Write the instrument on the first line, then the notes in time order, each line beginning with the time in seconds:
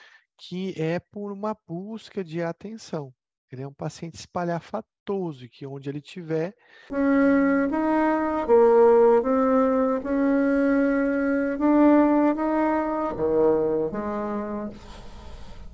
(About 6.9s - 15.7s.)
bassoon
6.90 C#4
7.70 D#4
8.47 A#3
9.22 C4
10.03 C#4
11.58 D4
12.35 D#4
13.16 D#3
13.91 G#3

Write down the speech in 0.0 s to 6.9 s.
que é por uma busca de atenção. Ele é um paciente espalhafatoso, que onde ele estiver,